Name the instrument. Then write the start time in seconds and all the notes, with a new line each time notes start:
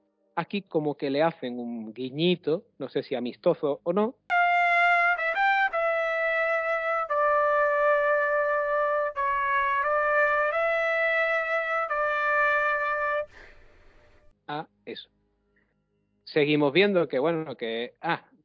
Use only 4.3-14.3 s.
trumpet
4.30 F5
5.17 E5
5.35 G5
5.72 E5
7.09 D5
9.15 C#5
9.83 D5
10.51 E5
11.89 D5